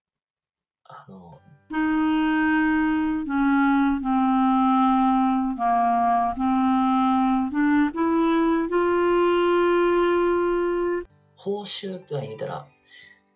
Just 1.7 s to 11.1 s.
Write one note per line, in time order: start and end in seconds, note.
1.70 3.25 D#4
3.25 4.01 C#4
4.01 5.56 C4
5.56 6.34 A#3
6.36 7.51 C4
7.51 7.89 D4
7.94 8.68 E4
8.68 11.02 F4